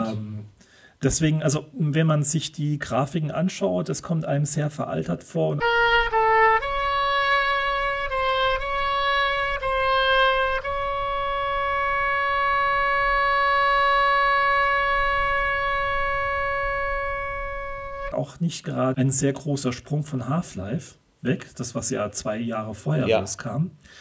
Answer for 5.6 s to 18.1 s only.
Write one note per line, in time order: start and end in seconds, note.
5.60 6.10 A#4
6.11 6.60 A4
6.60 8.10 C#5
8.10 8.60 C5
8.60 9.60 C#5
9.60 10.60 C5
10.63 18.12 C#5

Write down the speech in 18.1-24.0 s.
auch nicht gerade ein sehr großer Sprung von Half-Life weg, das was ja zwei Jahre vorher ja. rauskam.